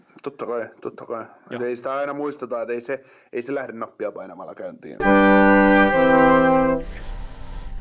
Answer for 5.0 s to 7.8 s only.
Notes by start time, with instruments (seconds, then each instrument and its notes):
5.00 bassoon G3, clarinet D4, oboe G4, flute B4
5.91 bassoon E3, clarinet C4, flute C5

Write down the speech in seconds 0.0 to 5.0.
Totta kai, totta kai. ei sitä aina muisteta, että ei se, ei se lähde nappia painamalla käyntiin.